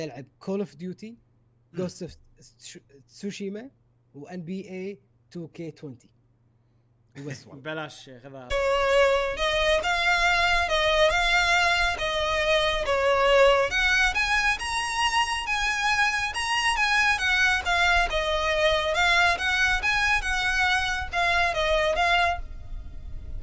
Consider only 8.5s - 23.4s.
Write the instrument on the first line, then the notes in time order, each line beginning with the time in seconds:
violin
8.50 C#5
9.37 D#5
9.83 F5
10.68 D#5
11.09 F5
11.98 D#5
12.85 C#5
13.70 F#5
14.14 G#5
14.59 A#5
15.46 G#5
16.34 A#5
16.76 G#5
17.18 F#5
17.65 F5
18.10 D#5
18.94 F5
19.38 F#5
19.82 G#5
20.21 F#5
21.12 F5
21.53 D#5
21.95 F5